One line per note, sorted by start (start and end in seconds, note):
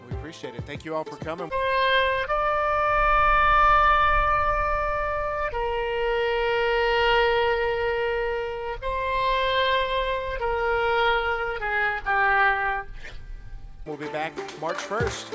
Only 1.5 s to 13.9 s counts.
1.50 2.27 C5
2.27 5.52 D5
5.52 8.76 A#4
8.81 10.40 C5
10.40 11.60 A#4
11.60 12.00 G#4
12.05 12.86 G4